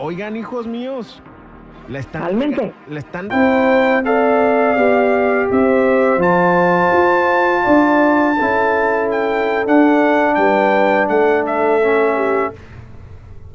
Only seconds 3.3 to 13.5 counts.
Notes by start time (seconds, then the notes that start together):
3.30 C4 E4 C5 G5
4.05 A4 D5 F5
4.76 B3 G4
5.50 C4 C5 E5
6.16 F3 F4 A5
6.92 F4
7.63 D4 D5
8.36 C#4 E4 A4
9.11 G5
9.66 D4 F#5
10.34 G3 B4 G5
11.08 A3 A4 F#5
11.46 E5
11.81 C#4
12.15 G4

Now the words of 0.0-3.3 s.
oigan hijos míos, la están, Cálmense. la están